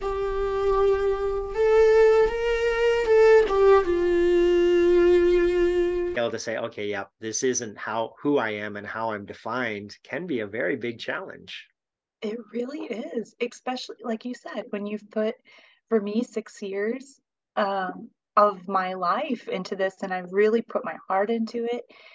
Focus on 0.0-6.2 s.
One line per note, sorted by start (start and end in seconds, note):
0.01 1.55 G4
1.55 2.29 A4
2.29 3.05 A#4
3.05 3.44 A4
3.48 3.84 G4
3.84 6.15 F4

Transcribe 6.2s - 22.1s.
able to say, okay, yeah, this isn't how who I am and how I'm defined can be a very big challenge. It really is, especially like you said, when you've put for me six years um, of my life into this and I really put my heart into it